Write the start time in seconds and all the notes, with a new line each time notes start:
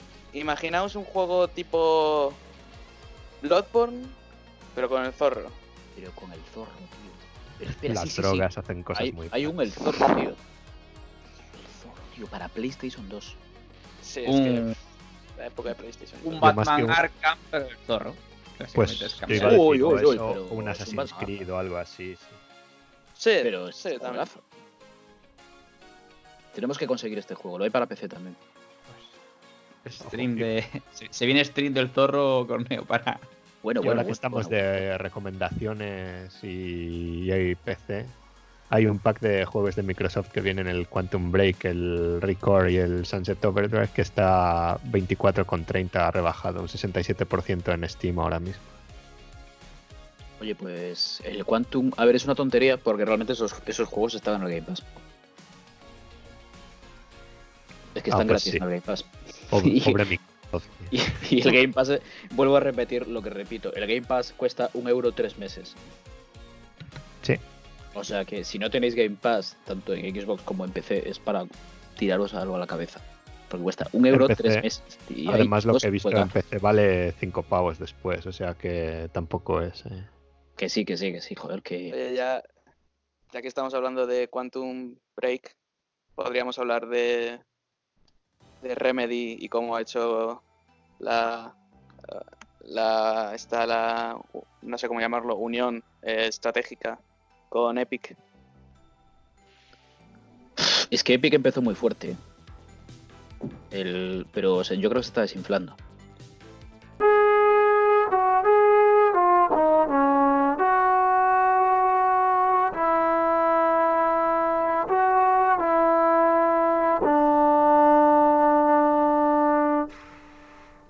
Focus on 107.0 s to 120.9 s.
107.00 G#4
108.10 F#4
108.44 G#4
109.13 F4
109.54 D#4
109.87 C#4
110.58 F#4
112.73 E4
114.88 F#4
115.58 E4
117.03 D4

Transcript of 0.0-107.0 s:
Imaginaos un juego tipo. Bloodborne, pero con el zorro. Pero con el zorro, tío. Pero espera, Las sí, sí, sí. drogas hacen cosas Hay, muy hay un el zorro, tío. El zorro, tío, para PlayStation 2. Sí, es Un, que. La época de PlayStation. un Yo más Batman un- Arkham, pero el zorro. Pues Básicamente es yo cambiar. iba a decir Uy, uy, uy, eso, pero un un Assassin's Batman. Creed o algo así. sí. Sí, Pero es sí, también. Tenemos que conseguir este juego. Lo hay para PC también. Stream de, se, se viene stream del zorro Corneo para. Bueno, bueno, ahora que estamos bueno. de recomendaciones y, y hay PC, hay un pack de juegos de Microsoft que vienen el Quantum Break, el Record y el Sunset Overdrive que está 24,30 rebajado, un 67% en Steam ahora mismo. Oye, pues el Quantum, a ver, es una tontería porque realmente esos, esos juegos están en el Game Pass. Es que Ah, están pues gratis sí. en el Game Pass. Pobre, Y- pobre Microsoft. Y, y el Game Pass, vuelvo a repetir lo que repito, el Game Pass cuesta un euro tres meses. Sí. O sea que si no tenéis Game Pass, tanto en Xbox como en PC, es para tiraros algo a la cabeza. Porque cuesta un euro PC, tres meses. Y Además, lo dos que he visto en. PC vale 5 pavos después, o sea que tampoco es. eh. Que sí, que sí, que sí, joder, que... Oye, ya, ya que estamos hablando de Quantum Break, podríamos hablar de, de Remedy y cómo ha hecho la, la, esta, la, no sé cómo llamarlo, unión eh, estratégica con Epic. Es que Epic empezó muy fuerte. El, pero o sea, yo creo que se está desinflando.